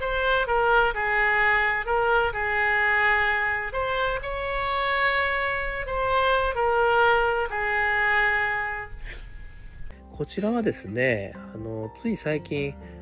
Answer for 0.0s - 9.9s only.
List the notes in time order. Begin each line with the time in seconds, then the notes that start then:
0.00 C5
0.47 A#4
0.94 G#4
1.86 A#4
2.33 G#4
3.72 C5
4.22 C#5
5.86 C5
6.55 A#4
7.50 G#4